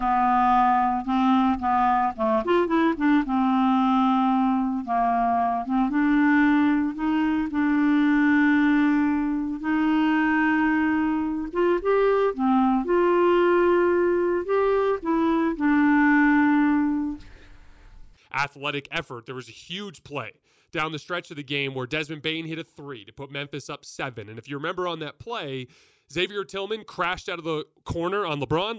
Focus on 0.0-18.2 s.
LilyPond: \new Staff \with { instrumentName = "clarinet" } { \time 4/4 \tempo 4 = 112 b2 c'4 b4 | a8 f'8 e'8 d'8 c'2~ | c'4 ais4. c'8 d'4~ | d'4 dis'4 d'2~ |
d'2 dis'2~ | dis'4. f'8 g'4 c'4 | f'2. g'4 | e'4 d'2. | }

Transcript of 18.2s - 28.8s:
athletic effort. There was a huge play down the stretch of the game where Desmond Bane hit a three to put Memphis up seven. And if you remember on that play, Xavier Tillman crashed out of the corner on LeBron.